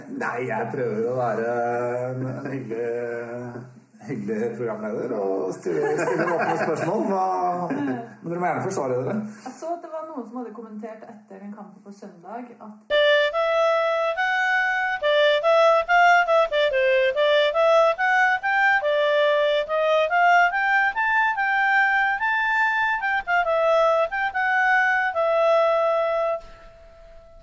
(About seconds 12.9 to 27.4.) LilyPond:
\new Staff \with { instrumentName = "clarinet" } { \time 4/4 \tempo 4 = 142 d''4 e''2 fis''4~ | fis''4 d''4 e''4 f''4 | e''8 d''8 c''4 d''4 e''4 | fis''4 g''4 d''2 |
dis''4 f''4 g''4 a''4 | g''2 a''2 | g''8 f''8 e''4. g''8 fis''4~ | fis''4 e''2. | }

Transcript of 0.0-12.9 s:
Nei, jeg prøver å være en, en hyggelig, hyggelig programleder og stille, åpne spørsmål. Hva, men dere må gjerne forsvare dere. Jeg så at det var noen som hadde kommentert etter den kampen på søndag at